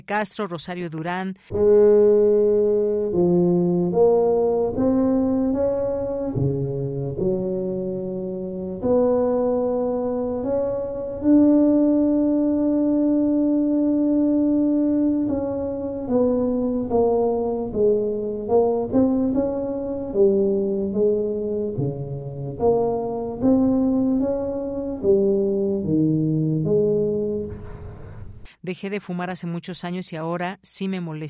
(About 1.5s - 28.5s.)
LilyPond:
\new Staff \with { instrumentName = "tuba" } { \time 4/4 \tempo 4 = 74 gis2 f4 ais4 | c'4 cis'4 cis4 fis4~ | fis4 b2 cis'4 | d'1~ |
d'4 cis'4 b4 ais4 | gis4 ais8 c'8 cis'4 g4 | gis4 cis4 ais4 c'4 | cis'4 g4 dis4 gis4 | }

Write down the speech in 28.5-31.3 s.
dejé de fumar hace muchos años y ahora sí me,